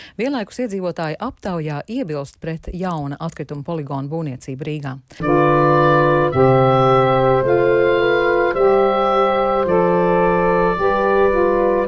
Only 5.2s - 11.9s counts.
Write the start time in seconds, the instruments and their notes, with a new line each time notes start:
5.20 tuba D3, saxophone F4, horn B4, oboe D5
6.31 tuba C3, saxophone G4, horn C5, oboe E5
7.42 tuba A3, saxophone F4, oboe F5
8.00 horn B4
8.53 tuba G3, saxophone G4, horn C5, oboe E5
9.65 tuba F3, saxophone A4, oboe D5
10.75 tuba G3, saxophone G4, horn B4
11.29 saxophone F4